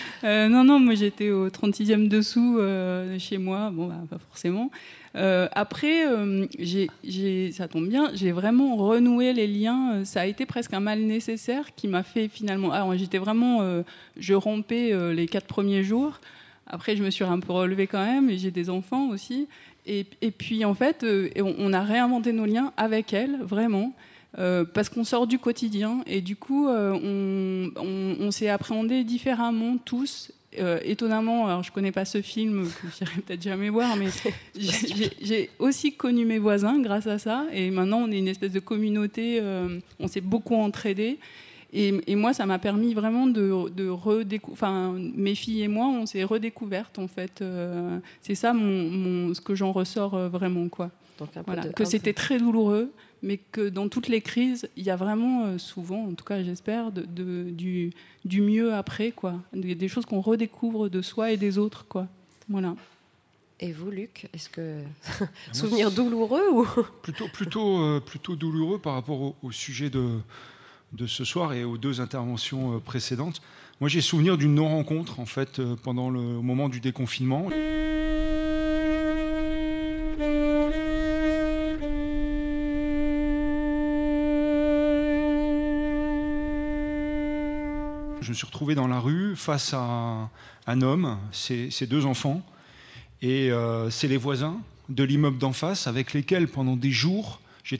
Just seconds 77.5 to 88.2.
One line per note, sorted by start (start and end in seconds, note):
77.50 80.17 D#4
80.18 80.70 D4
80.70 81.78 D#4
81.79 88.21 D4